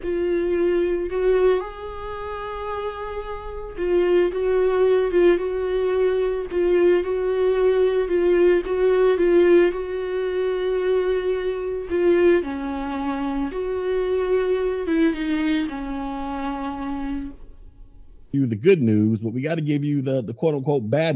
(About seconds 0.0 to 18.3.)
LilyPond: \new Staff \with { instrumentName = "viola" } { \time 4/4 \tempo 4 = 111 f'2 fis'4 gis'4~ | gis'2. f'4 | fis'4. f'8 fis'2 | f'4 fis'2 f'4 |
fis'4 f'4 fis'2~ | fis'2 f'4 cis'4~ | cis'4 fis'2~ fis'8 e'8 | dis'4 cis'2. | }